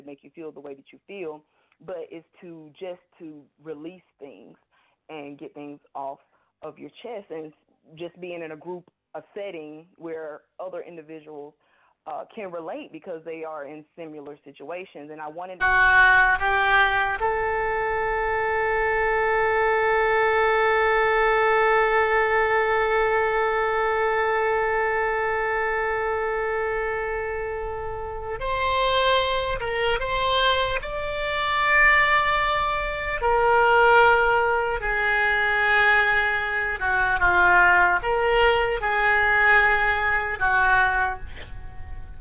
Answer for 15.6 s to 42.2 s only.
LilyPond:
\new Staff \with { instrumentName = "oboe" } { \time 4/4 \tempo 4 = 75 fis'4 g'4 a'2~ | a'1~ | a'1~ | a'1 |
c''4. ais'8 c''4 d''4~ | d''2 ais'2 | gis'2~ gis'8 fis'8 f'4 | ais'4 gis'2 fis'4 | }